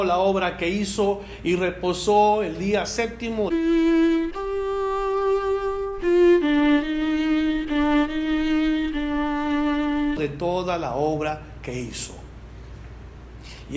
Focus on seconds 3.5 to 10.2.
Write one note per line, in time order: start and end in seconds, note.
3.50 4.31 E4
4.34 6.00 G4
6.02 6.41 F4
6.41 6.82 D4
6.82 7.65 D#4
7.69 8.08 D4
8.08 8.91 D#4
8.93 10.17 D4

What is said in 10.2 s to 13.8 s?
de toda la obra que hizo. Y